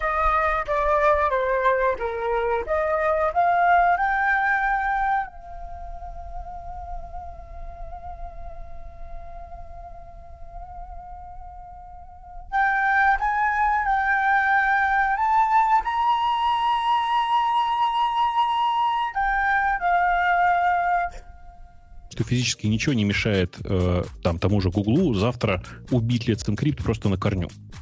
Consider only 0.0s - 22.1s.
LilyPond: \new Staff \with { instrumentName = "flute" } { \time 4/4 \tempo 4 = 91 dis''4 d''4 c''4 ais'4 | dis''4 f''4 g''2 | f''1~ | f''1~ |
f''2. g''4 | gis''4 g''2 a''4 | ais''1~ | ais''4 g''4 f''2 | }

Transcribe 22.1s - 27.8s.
что физически ничего не мешает э, там, тому же Гуглу завтра убить Let's Encrypt просто на корню.